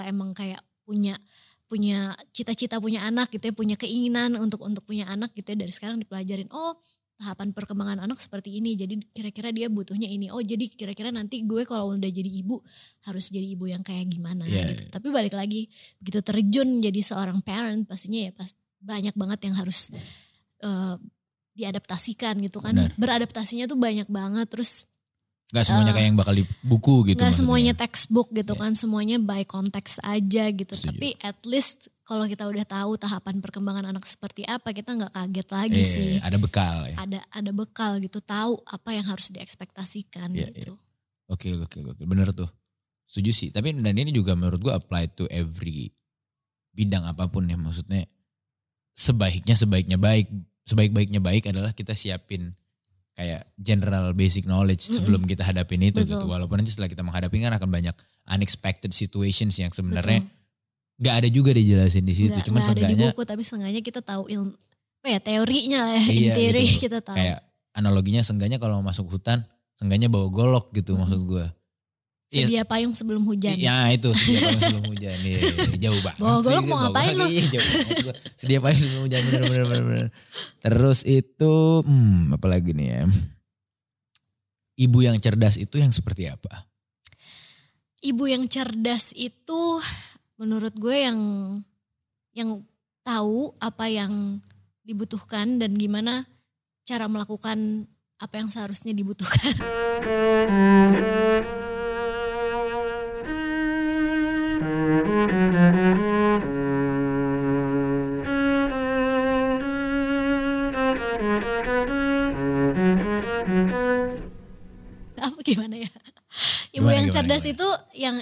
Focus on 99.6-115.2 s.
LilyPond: \new Staff \with { instrumentName = "cello" } { \time 4/4 \tempo 4 = 132 ais4 a4 g4 a4 | ais1 | dis'2. dis4 | gis8 fis8 f8 fis8 gis4 cis4~ |
cis2. cis'4 | c'2 cis'2~ | cis'8 c'8 ais8 gis8 ais8 b8 cis'4 | cis4 fis8 gis8 ais8 fis8 b4 | }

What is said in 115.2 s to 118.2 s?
Apa gimana ya? Ibu Gimana, yang gimana, cerdas gimana? itu yang